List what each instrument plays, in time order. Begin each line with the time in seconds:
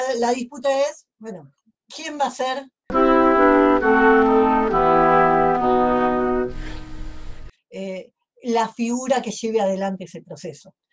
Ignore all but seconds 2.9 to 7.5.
2.90 bassoon C4, clarinet E4, oboe E4, flute G4
3.35 bassoon B3, clarinet D4
3.80 bassoon A3, clarinet C4, oboe F#4, flute A4
4.25 oboe D#4
4.68 bassoon E3, clarinet B3, oboe E4, flute G4
5.58 bassoon B2, oboe D#4, flute F#4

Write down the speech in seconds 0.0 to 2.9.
la, disputa es, bueno, ¿quién va a ser